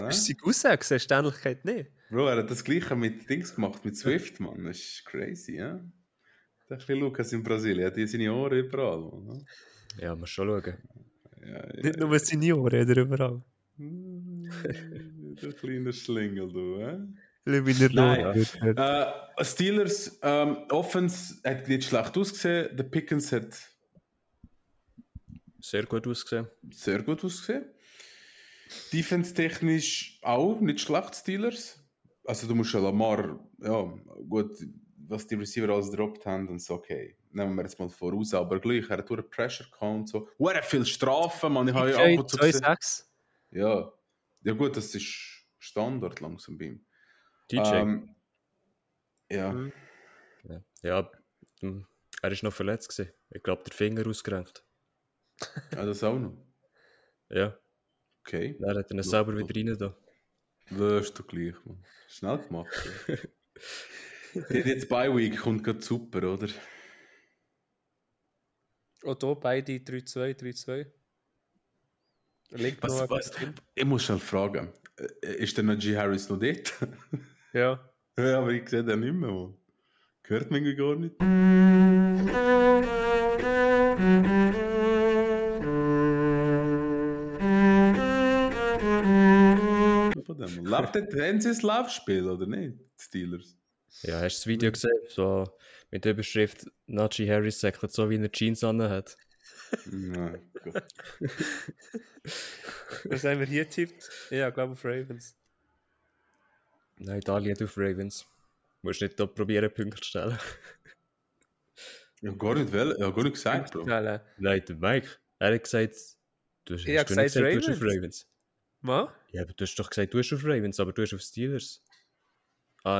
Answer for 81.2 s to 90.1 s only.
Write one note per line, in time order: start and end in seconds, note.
81.20 82.27 F#3
82.33 82.83 B3
82.83 83.38 A#3
83.41 83.96 B3
83.97 84.24 F#3
84.26 84.52 G3
84.52 85.61 A3
85.61 87.39 D3
87.39 87.94 G3
87.96 88.51 C4
88.52 88.79 A#3
88.80 89.03 G#3
89.03 89.56 G3
89.56 90.11 G#3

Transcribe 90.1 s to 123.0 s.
mehr von dem. Lebt der, haben sie ein Laufspiel oder nicht? Die Steelers. Ja, hast du das Video gesehen? So mit der Überschrift Najee Harris säckelt so, wie er Jeans an hat. Nein, Gott. Was haben wir hier getippt? Ja, ich glaube auf Ravens. Nein, Dali hat auf Ravens. Musst nicht da probieren, Punkte zu stellen. Ich habe gar nicht, will, ich hab gar nicht gesagt, Bro. Stellen. Nein, der Mike, er hat gesagt, du hast, Ich hast du nicht gesagt du hast auf Ravens. Ravens. Was? Ja, aber du hast doch gesagt, du hast auf Ravens, aber du hast auf Steelers. Ah,